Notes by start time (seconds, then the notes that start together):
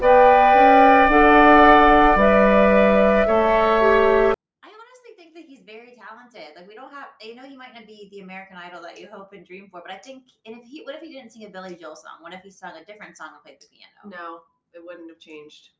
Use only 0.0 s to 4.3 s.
0.00 B3 B4 D5 G5
0.53 C#4
1.08 D4 A4 F#5
2.15 G3 B4 E5
3.27 A3 A4 C#5
3.80 G4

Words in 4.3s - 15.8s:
I honestly think that he's very talented. Like we don't have, I know he might not be the American Idol that you hope and dream for, but I think, and if he, what if he didn't sing a Billy Joel song? What if he sung a different song and played the piano? No, it wouldn't have changed.